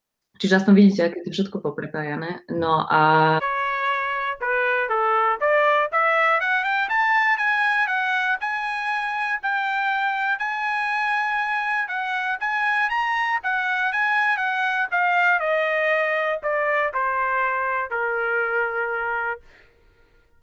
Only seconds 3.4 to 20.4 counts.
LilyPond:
\new Staff \with { instrumentName = "trumpet" } { \time 4/4 \tempo 4 = 120 cis''2 b'4 a'4 | d''4 e''4 fis''8 g''8 a''4 | gis''4 fis''4 gis''2 | g''2 gis''2~ |
gis''4 fis''4 gis''4 ais''4 | fis''4 gis''4 fis''4 f''4 | dis''2 d''4 c''4~ | c''4 ais'2. | }